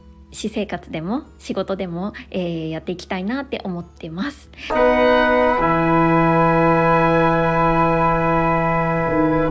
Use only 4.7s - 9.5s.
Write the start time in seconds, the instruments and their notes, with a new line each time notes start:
4.70 tuba B3, trombone D#4, flute B4, oboe F#5
5.57 tuba E3, trombone E4, oboe G#5
9.07 tuba D#3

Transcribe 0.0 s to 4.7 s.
私生活でも仕事でも、えー、やっていきたいなって思ってます。